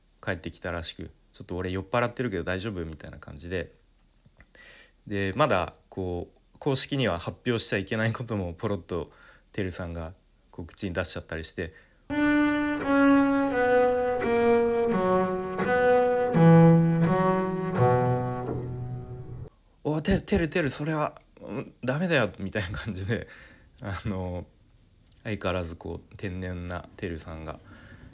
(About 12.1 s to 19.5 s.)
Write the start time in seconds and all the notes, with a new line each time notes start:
12.10 D4
12.83 C#4
13.51 B3
14.23 A#3
14.92 F#3
15.65 B3
16.34 E3
17.06 F#3
17.77 B2